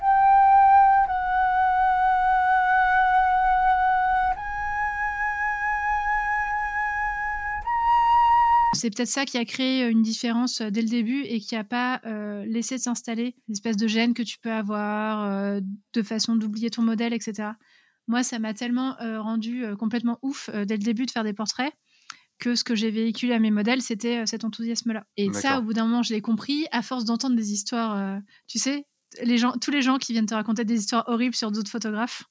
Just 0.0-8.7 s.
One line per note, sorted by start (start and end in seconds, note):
0.00 1.06 G5
1.06 4.33 F#5
4.35 7.63 G#5
7.64 8.73 A#5